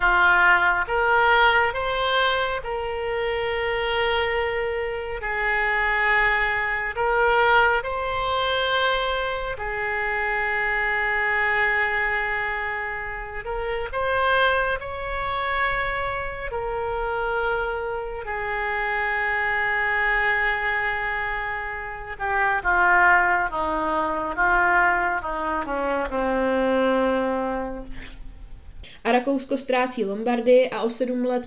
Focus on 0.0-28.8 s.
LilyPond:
\new Staff \with { instrumentName = "oboe" } { \time 4/4 \tempo 4 = 69 f'4 ais'4 c''4 ais'4~ | ais'2 gis'2 | ais'4 c''2 gis'4~ | gis'2.~ gis'8 ais'8 |
c''4 cis''2 ais'4~ | ais'4 gis'2.~ | gis'4. g'8 f'4 dis'4 | f'4 dis'8 cis'8 c'2 | }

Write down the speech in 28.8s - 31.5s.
a Rakousko ztrácí Lombardy a o sedm let